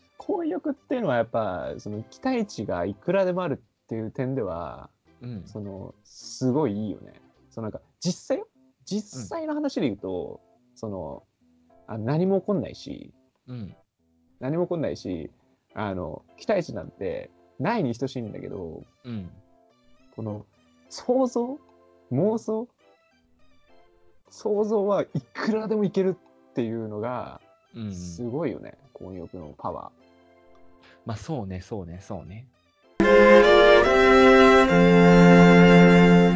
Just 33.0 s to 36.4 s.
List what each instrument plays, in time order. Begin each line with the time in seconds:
33.00 cello G#3 F4, horn G#4, violin C5
33.43 cello A#3, violin D5
33.82 cello C4, horn G4, violin E5
34.68 cello F3, horn A4, violin F5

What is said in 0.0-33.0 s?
婚欲っていうのはやっぱ、その期待値がいくらでもあるっていう点では、うん。その、すごいいいよね。そのなんか、実際よ実際の話で言うと、そのあ、何も起こんないし、うん。何も起こんないし、あの、期待値なんてないに等しいんだけど、うん。この、想像妄想？想像はいくらでもいけるっていうのが、うん。すごいよね、婚欲のパワー。まあそうね、そうね、そうね。